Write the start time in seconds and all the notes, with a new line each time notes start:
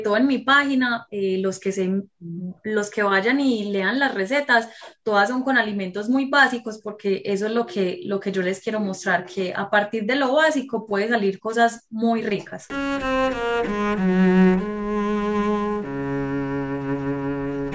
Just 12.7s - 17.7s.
12.70 C#4
13.00 C4
13.32 A#3
13.66 G#3
13.97 F#3
14.58 G#3
15.83 C#3